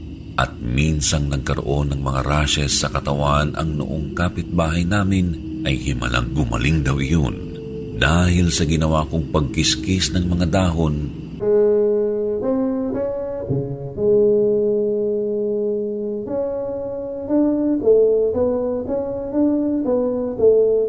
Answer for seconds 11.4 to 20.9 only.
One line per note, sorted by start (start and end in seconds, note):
11.40 12.41 G#3
12.41 12.93 C4
12.93 13.45 C#4
13.49 13.96 C#3
13.96 16.26 G#3
16.26 17.28 C#4
17.28 17.79 D4
17.82 18.33 A3
18.33 18.85 B3
18.87 19.32 C#4
19.32 19.84 D4
19.85 20.36 B3
20.38 20.88 A3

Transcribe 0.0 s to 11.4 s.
At minsang nagkaroon ng mga rashes sa katawan ang noong kapitbahay namin ay himalang gumaling daw iyon. Dahil sa ginawa kong pagkiskis ng mga dahon